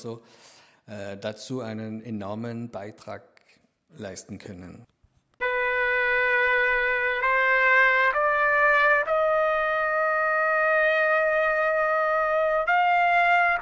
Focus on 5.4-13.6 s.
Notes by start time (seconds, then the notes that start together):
5.40 B4
7.21 C5
8.13 D5
9.06 D#5
12.66 F5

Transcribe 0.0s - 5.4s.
so äh, dazu einen enormen Beitrag leisten können.